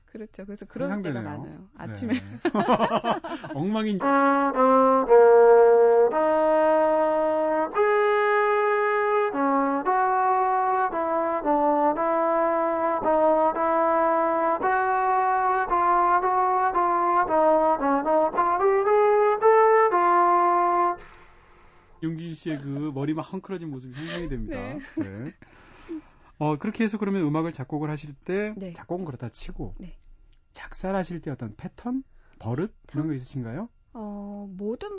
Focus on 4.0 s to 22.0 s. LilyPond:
\new Staff \with { instrumentName = "trombone" } { \time 4/4 \tempo 4 = 113 cis'4 c'4 ais2 | dis'2. gis'4~ | gis'2 cis'4 fis'4~ | fis'4 e'4 d'4 e'4~ |
e'4 dis'4 e'2 | fis'2 f'4 fis'4 | f'4 dis'4 cis'8 dis'8 f'8 g'8 | gis'4 a'4 f'2 | }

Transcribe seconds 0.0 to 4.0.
그렇죠. 그래서 그런 상상되네요. 때가 많아요. 네. 아침에 엉망인